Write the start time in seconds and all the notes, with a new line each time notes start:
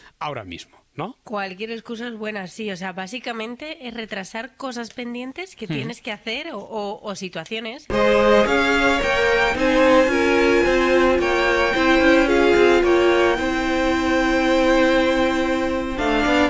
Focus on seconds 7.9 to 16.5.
7.90 G#3 G#4 C5 D#5
8.46 C#4 C#5 F5
8.99 A#3 A#4 G5
9.54 C4 D#4 C5 G#5
10.06 C#4 F4 A#4
10.63 C4 C5
11.18 A#3 C#5 G5
11.74 C4 E4 C5
11.99 C#4
12.27 F4 G#4 F5
12.55 C4
12.82 A#3 C#5 G5
13.35 C4 E4 C5
15.97 A3 D4 F5
16.23 B3 D5